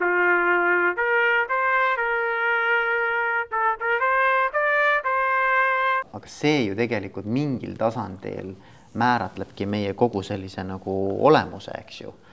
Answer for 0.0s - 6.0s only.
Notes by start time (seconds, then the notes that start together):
0.00 F4
0.96 A#4
1.49 C5
1.96 A#4
3.51 A4
3.80 A#4
3.99 C5
4.53 D5
5.04 C5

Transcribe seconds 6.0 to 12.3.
aga see ju tegelikult mingil tasandil määratlebki meie kogu sellise nagu olemuse, eks ju.